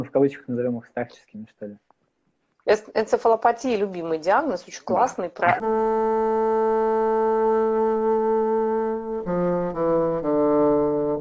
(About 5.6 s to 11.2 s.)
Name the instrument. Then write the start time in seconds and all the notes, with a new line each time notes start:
bassoon
5.60 A3
9.25 F3
9.73 E3
10.21 D3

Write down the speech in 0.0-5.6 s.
в кавычках назовем их старческими, что ли. Энцефалопатия любимый диагноз, очень классный, да.